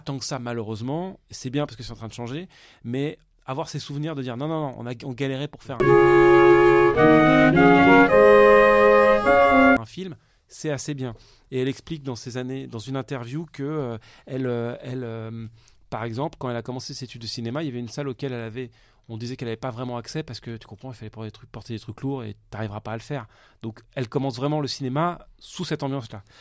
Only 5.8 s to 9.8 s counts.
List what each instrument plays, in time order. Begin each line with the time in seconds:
5.80 tuba C#3, viola F4, saxophone G#4, trumpet C#5
6.94 tuba D#3, viola A#3, saxophone D#5, trumpet F#5
7.25 viola C4
7.51 tuba F3, viola C#4, saxophone G#4, trumpet F5
7.84 tuba F#3, saxophone A#4
8.07 tuba G#3, viola G#4, saxophone C5, trumpet D#5
9.20 tuba C#4, saxophone C#5, trumpet F5
9.51 tuba C4